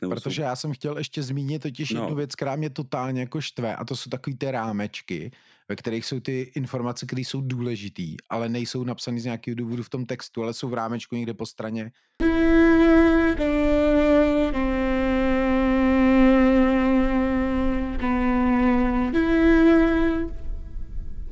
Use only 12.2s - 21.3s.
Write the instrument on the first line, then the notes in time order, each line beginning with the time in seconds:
viola
12.20 E4
13.38 D4
14.52 C4
18.00 B3
19.13 E4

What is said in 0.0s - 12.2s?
Nebo Protože jsou... já jsem chtěl ještě zmínit totiž no. jednu věc, která mě totálně jako štve a to jsou takový ty rámečky, ve kterých jsou ty informace, které jsou důležitý, ale nejsou napsané z nějakého důvodu v tom textu, ale jsou v rámečku někde po straně